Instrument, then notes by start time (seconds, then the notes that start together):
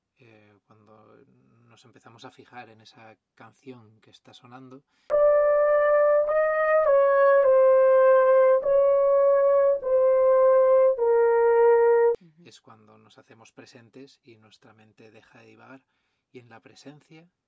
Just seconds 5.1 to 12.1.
horn
5.10 D5
6.28 D#5
6.85 C#5
7.43 C5
8.62 C#5
9.82 C5
10.98 A#4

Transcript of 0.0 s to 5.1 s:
eh, cuando nos empezamos a fijar en esa canción que está sonando,